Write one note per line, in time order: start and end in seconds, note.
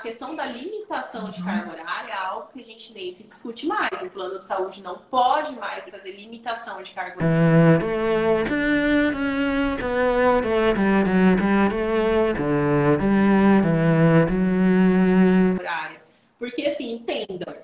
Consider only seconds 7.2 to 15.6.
7.20 7.80 E3
7.80 8.45 A3
8.48 9.13 D4
9.13 9.77 C#4
9.80 10.43 B3
10.43 10.75 A3
10.76 11.05 G3
11.05 11.37 F#3
11.40 11.70 G3
11.70 12.35 A3
12.37 12.99 D3
12.99 13.63 G3
13.63 14.27 E3
14.29 15.58 F#3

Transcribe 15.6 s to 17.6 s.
horária. Porque, assim, entendam,